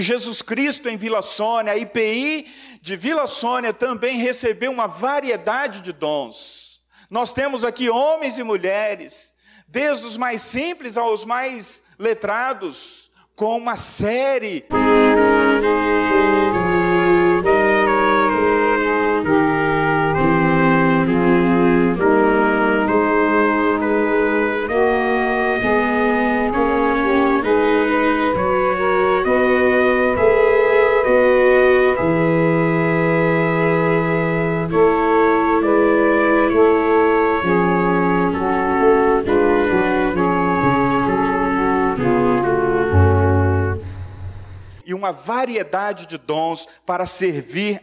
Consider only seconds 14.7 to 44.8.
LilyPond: <<
  \new Staff \with { instrumentName = "trumpet" } { \time 4/4 \tempo 4 = 66 gis'8 ais'8 c''4 cis''4 dis''8 cis''8 | c''4 ais'4 c''4 gis'4 | ais'4 c''4 b'4 dis''4~ | dis''4 cis''4 b'4 cis''4 |
dis''4 e''4 dis''4 e''4~ | e''2 cis''4 d''4 | cis''2 a'4 b'4 | cis''4 a'4 gis'8 fis'4. | }
  \new Staff \with { instrumentName = "saxophone" } { \time 4/4 dis'4 gis'2 ais'4~ | ais'8 gis'8 g'2 f'4 | dis'2. fis'4 | gis'4. g'8 gis'8 b'4 ais'8 |
b'1~ | b'2 a'4 b'4 | a'4 gis'4 fis'4 f'8 fis'8 | gis'4. fis'8 f'4 cis'4 | }
  \new Staff \with { instrumentName = "viola" } { \time 4/4 c'8 cis'8 dis'4 f'4 dis'4~ | dis'2 c'2 | ais4 gis2 ais4 | b4 cis'4 dis'4 fis'4~ |
fis'4 gis'4 fis'4 gis'4~ | gis'2 e'2~ | e'4 cis'2 d'4 | cis'2 b8 a4. | }
  \new Staff \with { instrumentName = "tuba" } { \time 4/4 gis4. g8 f4 g4 | gis4 dis4 e4 f4 | g4 gis2 ais4 | gis4 ais4 gis4 fis4 |
b4 a4 b4 e4~ | e2 a4 gis4 | a4 f4 fis8 a8 gis8 fis8 | f8 cis8 fis4 cis4 fis,4 | }
>>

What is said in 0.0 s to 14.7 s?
Jesus Cristo em Vila Sônia, a IPI de Vila Sônia, também recebeu uma variedade de dons. Nós temos aqui homens e mulheres desde os mais simples aos mais letrados, com uma série